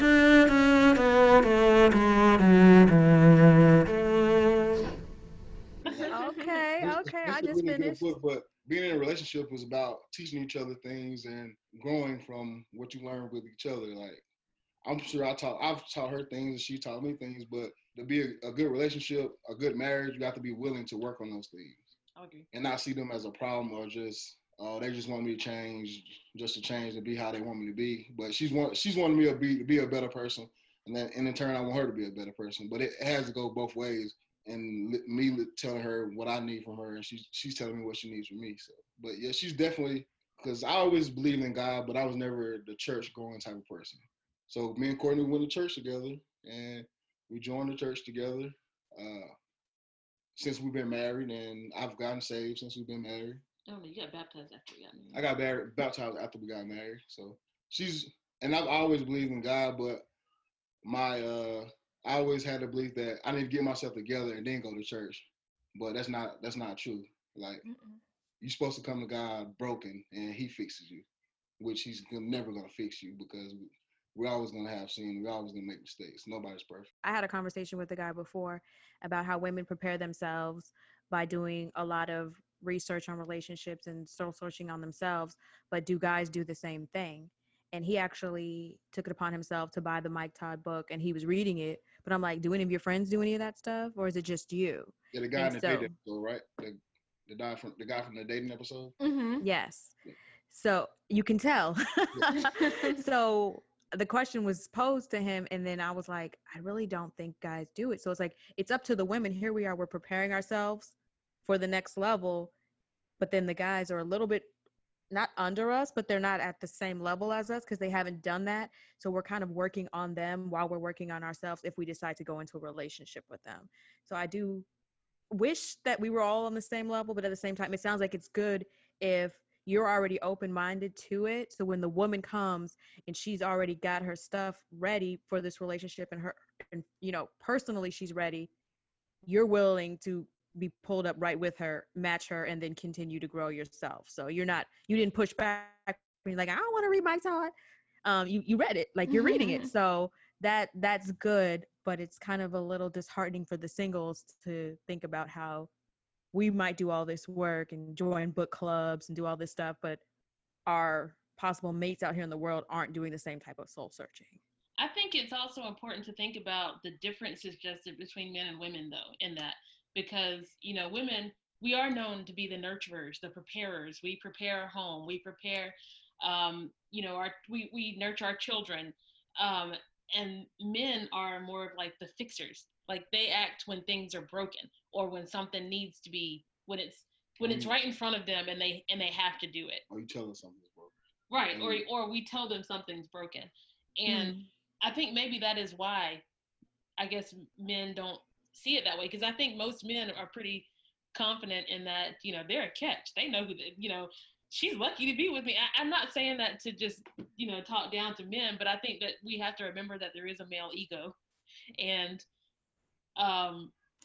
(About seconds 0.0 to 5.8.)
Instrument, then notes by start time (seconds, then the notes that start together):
cello
0.00 D4
0.48 C#4
0.96 B3
1.43 A3
1.93 G#3
2.39 F#3
2.89 E3
3.86 A3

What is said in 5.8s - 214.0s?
Like, okay, okay. I just really finished. Book, but being in a relationship is about teaching each other things and growing from what you learn with each other. Like I'm sure I taught I've taught her things and she taught me things, but to be a, a, good relationship, a good marriage, you have to be willing to work on those things. Okay. And not see them as a problem or just uh, they just want me to change just to change to be how they want me to be. But she's want she's wanting me to be to be a better person, and then and in turn I want her to be a better person. But it has to go both ways. and me telling her what I need from her, and she's she's telling me what she needs from me. So, but yeah, she's definitely because I always believed in God, but I was never the church going type of person. So me and Courteney went to church together, and we joined the church together. Uh, since we've been married, and I've gotten saved since we've been married. Oh, you got baptized after you got married. I got baptized after we got married. So she's, and I've always believed in God, but my, uh, I always had to belief that I need to get myself together and then go to church. But that's not, that's not true. Like you're supposed to come to God broken and He fixes you, which He's never gonna fix you because we're always gonna have sin. We're always gonna make mistakes. Nobody's perfect. I had a conversation with a guy before about how women prepare themselves by doing a lot of research on relationships and soul searching on themselves, but do guys do the same thing? And he actually took it upon himself to buy the Mike Todd book and he was reading it. But I'm like, do any of your friends do any of that stuff? Or is it just you? Yeah, the guy And in the so- dating episode, right? The, the guy from the guy from the dating episode. Mm-hmm. Yes. So you can tell. so the question was posed to him, and then I was like, I really don't think guys do it. So it's like, it's up to the women. Here we are, we're preparing ourselves for the next level, but then the guys are a little bit not under us, but they're not at the same level as us because they haven't done that. So we're kind of working on them while we're working on ourselves if we decide to go into a relationship with them. So I do wish that we were all on the same level, but at the same time, it sounds like it's good if you're already open minded to it. So when the woman comes and she's already got her stuff ready for this relationship and her, and you know, personally she's ready, you're willing to be pulled up right with her, match her, and then continue to grow yourself. So you're not, you didn't push back. You're like, I don't want to read Mike Todd. Um, you you read it, like you're reading it. So that that's good, but it's kind of a little disheartening for the singles to think about how we might do all this work and join book clubs and do all this stuff, but our possible mates out here in the world aren't doing the same type of soul searching. I think it's also important to think about the differences just between men and women, though, in that because you know women we are known to be the nurturers, the preparers. We prepare our home. We prepare, um, you know, our we we nurture our children, um, and men are more of like the fixers. Like they act when things are broken or when something needs to be when it's when it's Mm. right in front of them and they and they have to do it. Or you tell us something's broken. Right. Or Mm. or we tell them something's broken, and I think maybe that is why I guess men don't see it that way because I think most men are pretty confident in that you know they're a catch. They know who the, you know she's lucky to be with me. I, I'm not saying that to just you know talk down to men, but I think that we have to remember that there is a male ego, and um,